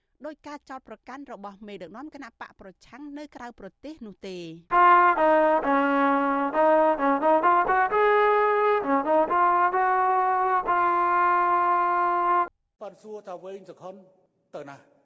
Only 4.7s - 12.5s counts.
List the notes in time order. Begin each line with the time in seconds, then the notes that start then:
4.71 F4
5.16 D#4
5.63 C#4
6.53 D#4
6.98 C#4
7.21 D#4
7.42 F4
7.67 F#4
7.91 G#4
8.82 C#4
9.04 D#4
9.28 F4
9.72 F#4
10.66 F4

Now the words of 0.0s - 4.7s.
ដោយការចោទប្រកាន់របស់មេដឹកនាំគណៈបកប្រឆាំងនៅក្រៅប្រទេសនោះទេ